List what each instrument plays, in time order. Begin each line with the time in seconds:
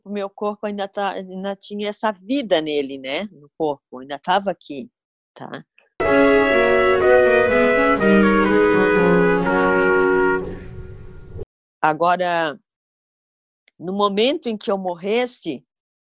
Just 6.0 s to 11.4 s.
6.00 double bass C#4, viola G#4, clarinet C#5, trumpet E5
6.49 double bass A#3, viola F#4
7.00 double bass B3, clarinet B4, trumpet D#5
7.24 double bass A#3
7.49 double bass G#3, viola B3, trumpet E5
7.74 viola C#4
7.99 double bass G3, viola D#4, clarinet A#4, trumpet D#5
8.22 trumpet C#5
8.44 double bass G#3, clarinet G#4, trumpet B4
8.74 double bass F#3
8.95 double bass F3, viola C#4
9.43 double bass F#3, clarinet F#4, trumpet A#4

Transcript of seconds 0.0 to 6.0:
para o meu corpo ainda, tá, ainda tinha essa vida nele, né? No corpo, ainda estava aqui, tá?